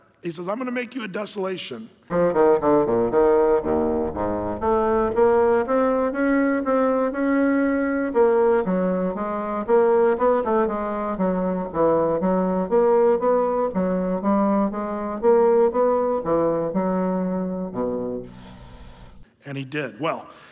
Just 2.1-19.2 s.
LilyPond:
\new Staff \with { instrumentName = "bassoon" } { \time 4/4 \tempo 4 = 119 f8 dis8 d8 ais,8 dis4 dis,4 | gis,4 a4 ais4 c'4 | cis'4 c'4 cis'2 | ais4 fis4 gis4 ais4 |
b8 a8 gis4 fis4 e4 | fis4 ais4 b4 fis4 | g4 gis4 ais4 b4 | e4 fis2 b,4 | }